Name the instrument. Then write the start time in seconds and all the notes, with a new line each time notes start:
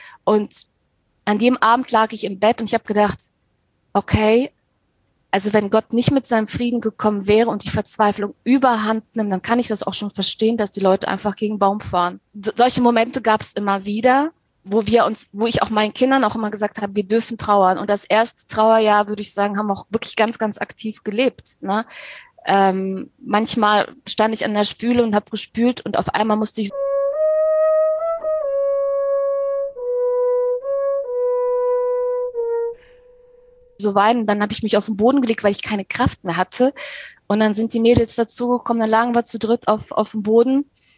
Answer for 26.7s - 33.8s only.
horn
26.70 C#5
27.12 D#5
27.98 E5
28.21 D#5
28.41 C#5
29.75 B4
30.61 C#5
31.03 B4
32.33 A#4